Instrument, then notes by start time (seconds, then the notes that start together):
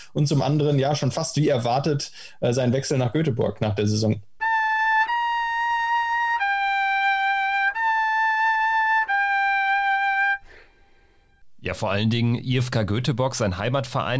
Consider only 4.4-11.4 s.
trumpet
4.40 A5
5.07 A#5
6.39 G5
7.74 A5
9.07 G5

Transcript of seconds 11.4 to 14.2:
Ja, vor allen Dingen IFK Göteborg, sein Heimatverein.